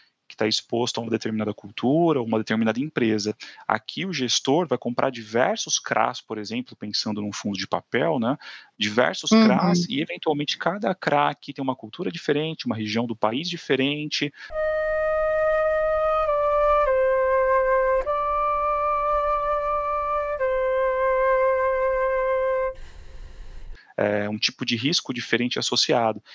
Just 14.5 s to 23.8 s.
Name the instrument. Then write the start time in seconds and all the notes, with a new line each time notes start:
flute
14.50 D#5
16.26 D5
16.85 C5
18.05 D5
20.38 C5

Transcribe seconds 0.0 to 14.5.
que está exposto a uma determinada cultura, uma determinada empresa. Aqui o gestor vai comprar diversos CRAs, por exemplo, pensando num fundo de papel, né? Diversos uhum. CRAs e eventualmente cada CRA aqui tem uma cultura diferente, uma região do país diferente,